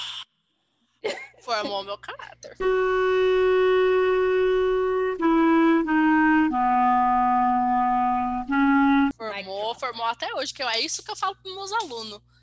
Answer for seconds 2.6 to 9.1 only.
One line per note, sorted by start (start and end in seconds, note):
2.60 5.17 F#4
5.19 5.84 E4
5.84 6.49 D#4
6.49 8.45 B3
8.48 9.11 C#4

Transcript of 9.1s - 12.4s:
Formou, formou até hoje, que é isso que eu falo para meus alunos.